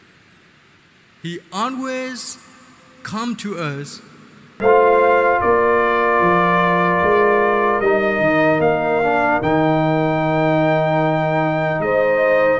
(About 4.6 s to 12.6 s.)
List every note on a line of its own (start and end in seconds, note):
4.60 5.40 A3
4.60 7.84 F4
4.60 5.41 C5
4.60 5.41 F5
5.41 6.20 A#3
5.41 11.81 A#4
5.41 7.80 D5
6.20 7.00 F3
7.02 7.80 G#3
7.80 8.19 G3
7.80 9.03 D#4
7.80 8.60 D#5
8.19 8.59 D#3
8.59 9.39 A#3
8.59 9.41 F5
9.03 9.42 D4
9.41 11.79 D#3
9.41 12.60 D#4
9.41 11.81 G5
11.79 12.59 G#3
11.79 12.60 C5
11.79 12.60 D#5